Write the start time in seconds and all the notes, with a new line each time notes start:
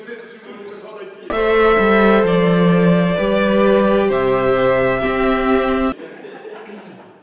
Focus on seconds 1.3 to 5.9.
1.30 A3 A4 C5 E5
1.78 G3
2.23 F3 D5
3.16 G3 G4 B4
4.07 C3 C5 E5
5.00 C4 G4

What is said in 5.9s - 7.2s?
né?